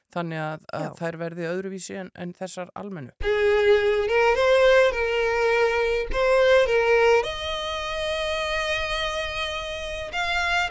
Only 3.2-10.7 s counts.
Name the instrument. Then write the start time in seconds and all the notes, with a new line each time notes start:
violin
3.22 G#4
4.08 A#4
4.35 C5
4.91 A#4
6.12 C5
6.66 A#4
7.23 D#5
10.12 F5